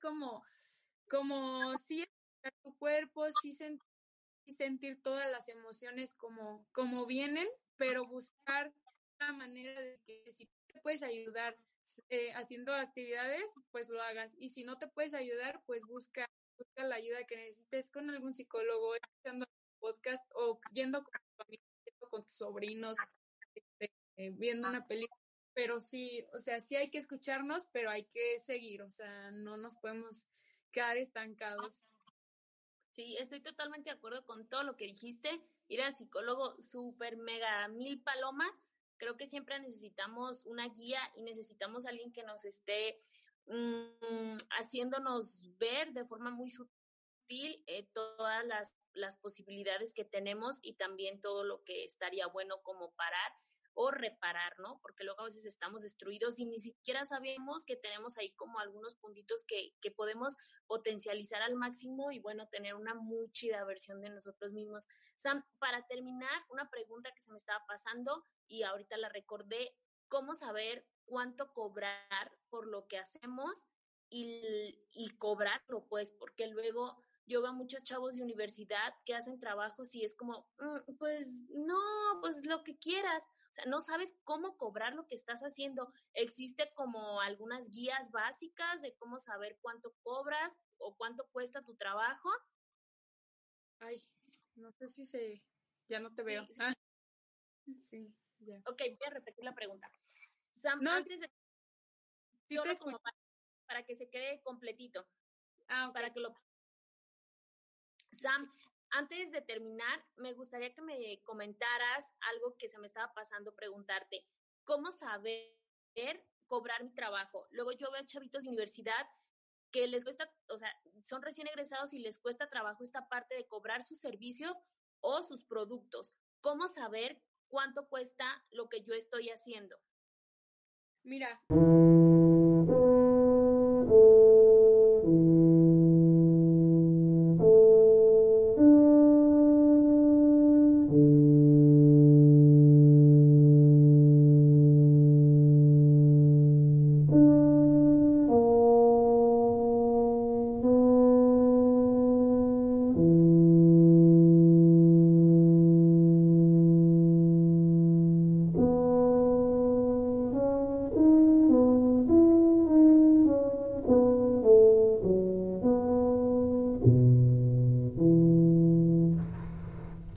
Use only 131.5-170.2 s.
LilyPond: \new Staff \with { instrumentName = "tuba" } { \time 4/4 \tempo 4 = 51 e4 b4 a4 e4~ | e4 a4 d'2 | d1~ | d4~ d16 d'4 ais4.~ ais16~ |
ais16 b2 e4.~ e16~ | e2. b4~ | b8 cis'8 dis'8 b8 e'8 dis'8 cis'8 b8 | a8 fis8 b4 b,4 e4 | }